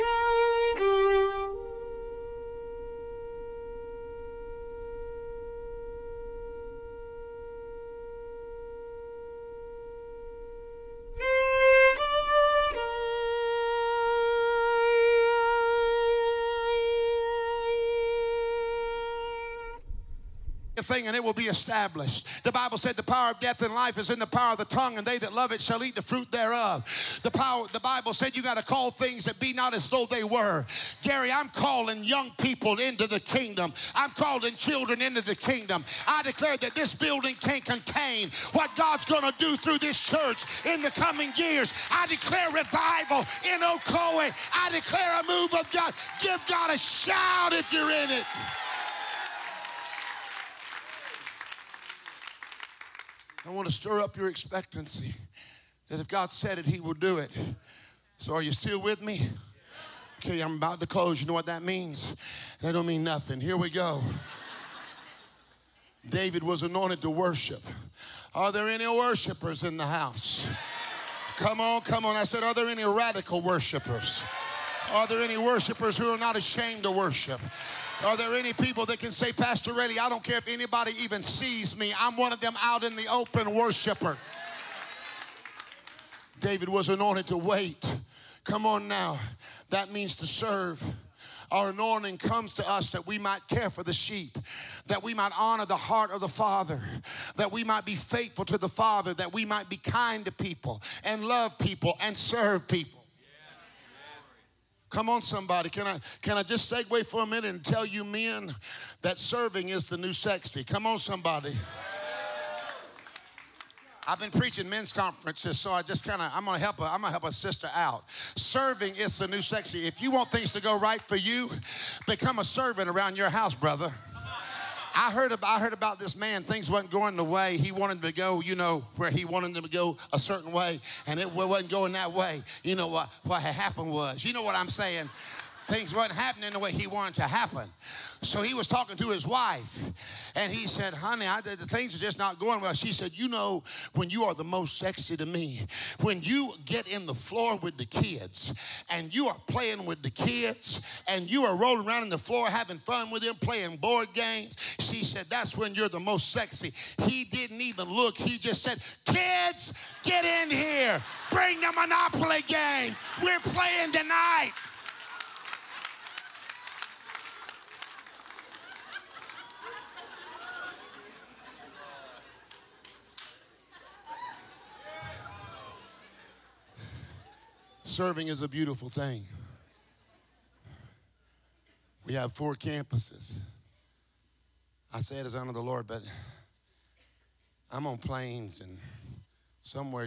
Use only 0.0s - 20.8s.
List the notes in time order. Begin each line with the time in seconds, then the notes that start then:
0.00 A#4
0.78 G4
1.53 A#4
11.20 C5
11.98 D5
12.74 A#4